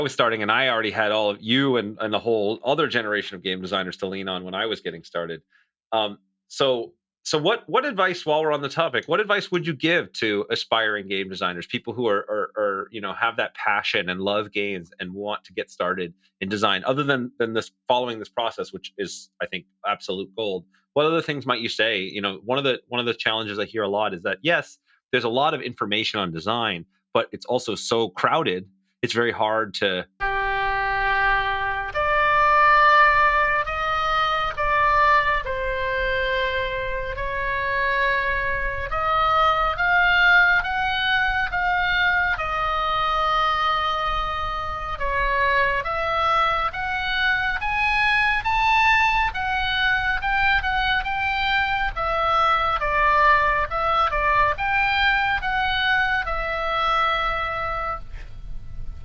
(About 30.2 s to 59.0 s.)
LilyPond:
\new Staff \with { instrumentName = "oboe" } { \time 4/4 \tempo 4 = 69 g'2 d''2 | dis''4 d''4 c''2 | cis''2 dis''4 f''4 | fis''4 f''4 dis''2~ |
dis''4 cis''4 e''4 fis''4 | gis''4 a''4 fis''4 g''8 fis''8 | g''4 e''4 d''4 e''8 d''8 | g''4 fis''4 e''2 | }